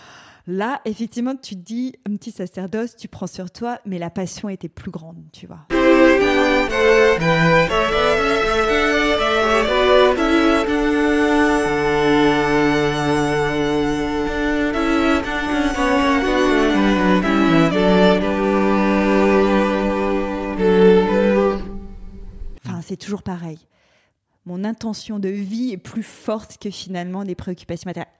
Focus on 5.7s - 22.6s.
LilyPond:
<<
  \new Staff \with { instrumentName = "violin" } { \time 4/4 \tempo 4 = 121 c''4 g''4 fis''4 g''4 | e''2 fis''4 e''4 | d''4 e''4 fis''2~ | fis''1~ |
fis''2~ fis''16 e''4 fis''8.~ | fis''2.~ fis''16 e''8.~ | e''16 d''4 b'2~ b'8.~ | b'2 a'4 b'4 | }
  \new Staff \with { instrumentName = "violin" } { \time 4/4 g'2 c''4 b'4 | cis''8 d''8 e''4. d''4 cis''8 | b'4 a'2.~ | a'1~ |
a'1~ | a'16 cis''4 fis'4 b'4 e'8.~ | e'16 a'4 g'2~ g'8.~ | g'2 a'4. g'8 | }
  \new Staff \with { instrumentName = "viola" } { \time 4/4 e'4 d'4 a'4 b'4 | a'2.~ a'8 g'8 | fis'4 e'4 d'2~ | d'1~ |
d'2~ d'16 e'4 d'8.~ | d'16 cis'4 d'2 cis'8.~ | cis'16 d'2.~ d'8.~ | d'1 | }
  \new Staff \with { instrumentName = "cello" } { \time 4/4 c'4 b4 a4 e4 | a8 b8 cis'8 a8 d'4 a4 | b4 cis'4 d'2 | d1~ |
d4~ d16 d'4 cis'4 d'8 cis'16~ | cis'16 b8 ais8 b8 a8 g8 fis8 g8 e16~ | e16 fis4 g2~ g8.~ | g2 fis4 g4 | }
>>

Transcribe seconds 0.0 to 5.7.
Là, effectivement, tu te dis, un petit sacerdoce, tu prends sur toi, mais la passion était plus grande, tu vois.